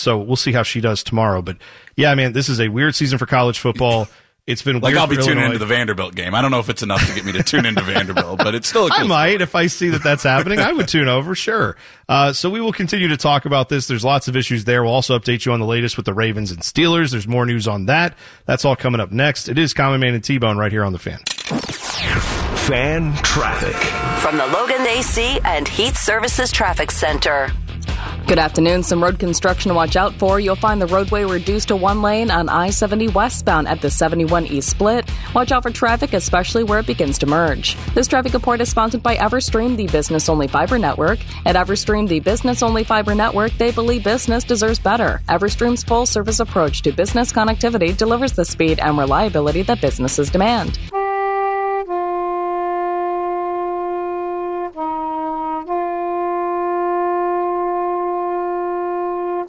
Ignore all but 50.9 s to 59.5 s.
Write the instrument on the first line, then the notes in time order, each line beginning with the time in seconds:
saxophone
50.91 G4
51.84 F4
54.73 D#4
55.64 F4